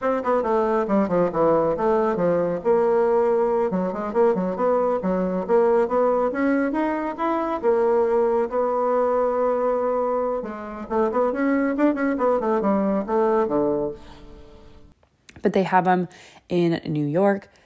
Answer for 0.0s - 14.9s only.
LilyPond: \new Staff \with { instrumentName = "bassoon" } { \time 4/4 \tempo 4 = 138 c'8 b8 a4 g8 f8 e4 | a4 f4 ais2~ | ais8 fis8 gis8 ais8 fis8 b4 fis8~ | fis8 ais4 b4 cis'4 dis'8~ |
dis'8 e'4 ais2 b8~ | b1 | gis4 a8 b8 cis'4 d'8 cis'8 | b8 a8 g4 a4 d4 | }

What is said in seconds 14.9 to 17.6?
But they have them in New York.